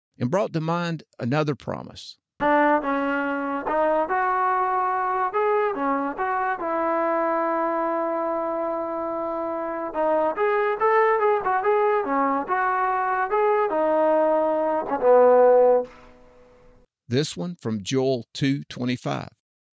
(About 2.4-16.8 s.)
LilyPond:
\new Staff \with { instrumentName = "trombone" } { \time 4/4 \tempo 4 = 143 d'4 cis'2 dis'4 | fis'2. gis'4 | cis'4 fis'4 e'2~ | e'1~ |
e'2 dis'4 gis'4 | a'4 gis'8 fis'8 gis'4 cis'4 | fis'2 gis'4 dis'4~ | dis'4.~ dis'16 cis'16 b2 | }